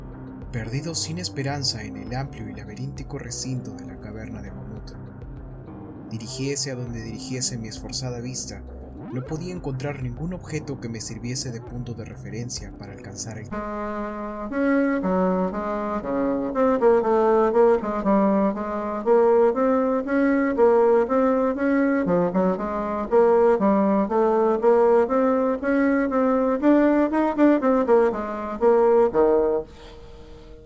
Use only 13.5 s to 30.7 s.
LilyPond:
\new Staff \with { instrumentName = "bassoon" } { \time 4/4 \tempo 4 = 119 gis2 cis'4 fis4 | gis4 cis4 c'8 ais8 a4 | ais8 gis8 g4 gis4 ais4 | c'4 cis'4 ais4 c'4 |
cis'4 f8 fis8 gis4 ais4 | g4 a4 ais4 c'4 | cis'4 c'4 d'4 dis'8 d'8 | c'8 ais8 gis4 ais4 dis4 | }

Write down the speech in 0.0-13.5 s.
perdido sin esperanza en el amplio y laberíntico recinto de la caverna de Mamut. Dirigiese a donde dirigiese mi esforzada vista, no podía encontrar ningún objeto que me sirviese de punto de referencia para alcanzar el